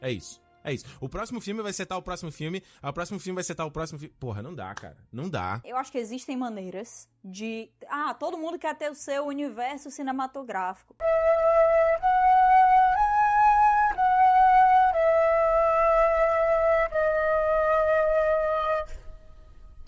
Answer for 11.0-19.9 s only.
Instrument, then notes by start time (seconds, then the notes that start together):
flute
11.00 E5
11.99 F#5
12.94 G#5
13.95 F#5
14.93 E5
16.91 D#5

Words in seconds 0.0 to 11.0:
É isso. É isso. O próximo filme vai setar o próximo filme, o próximo filme vai setar o próximo filme. Porra, não dá, cara. Não dá. Eu acho que existem maneiras de. Ah, todo mundo quer ter o seu universo cinematográfico.